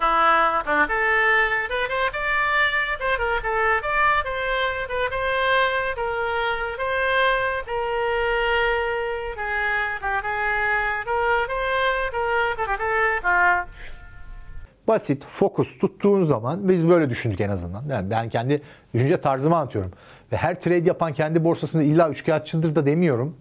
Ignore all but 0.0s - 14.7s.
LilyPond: \new Staff \with { instrumentName = "oboe" } { \time 4/4 \tempo 4 = 141 e'4. d'8 a'2 | b'8 c''8 d''2 c''8 ais'8 | a'4 d''4 c''4. b'8 | c''2 ais'2 |
c''2 ais'2~ | ais'2 gis'4. g'8 | gis'2 ais'4 c''4~ | c''8 ais'4 a'16 g'16 a'4 f'4 | }